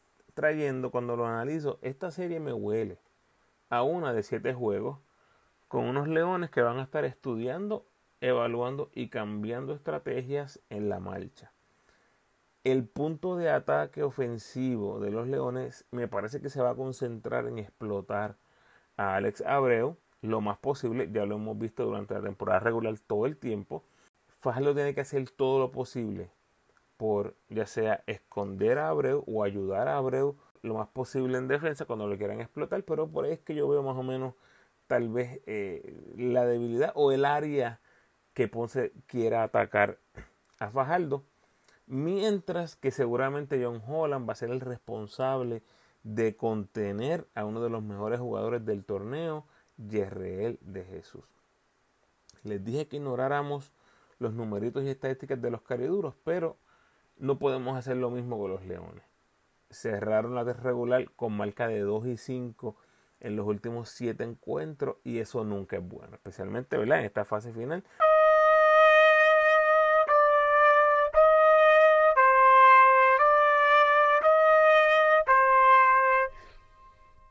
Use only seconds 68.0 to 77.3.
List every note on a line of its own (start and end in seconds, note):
68.00 70.07 D#5
70.07 71.11 D5
71.14 72.16 D#5
72.16 73.18 C5
73.18 74.21 D5
74.22 75.26 D#5
75.27 76.30 C5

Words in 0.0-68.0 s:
trayendo, cuando lo analizo, esta serie me huele a una de siete juegos con unos leones que van a estar estudiando, evaluando y cambiando estrategias en la marcha. El punto de ataque ofensivo de los leones me parece que se va a concentrar en explotar a Alex Abreu lo más posible, ya lo hemos visto durante la temporada regular todo el tiempo. Fajardo tiene que hacer todo lo posible por ya sea esconder a Abreu o ayudar a Abreu lo más posible en defensa cuando lo quieran explotar, pero por ahí es que yo veo más o menos tal vez eh, la debilidad o el área que Ponce quiera atacar a Fajardo, mientras que seguramente John Holland va a ser el responsable de contener a uno de los mejores jugadores del torneo, Yerreel de Jesús. Les dije que ignoráramos los numeritos y estadísticas de los cariduros, pero no podemos hacer lo mismo con los leones. Cerraron la regular con marca de 2 y 5 en los últimos 7 encuentros y eso nunca es bueno, especialmente en esta fase final